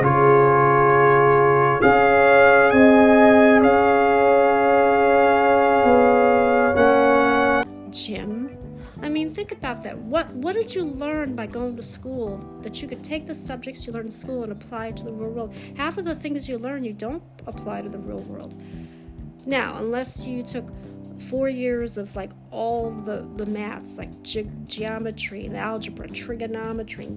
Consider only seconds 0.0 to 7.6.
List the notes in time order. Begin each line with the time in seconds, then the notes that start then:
0.00 C#3 F4 G#4 C#5
1.81 C#4 G#4 C#5 F5
2.70 C4 D#5 G#5
3.61 C#4 C#5 F5
5.84 B3
6.75 A#3 C#4 F#5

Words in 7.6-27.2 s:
gym. I mean, think about that. What what did you learn by going to school that you could take the subjects you learned in school and apply it to the real world? Half of the things you learn you don't apply to the real world. Now, unless you took four years of like all the, the maths, like ge- geometry and algebra, trigonometry and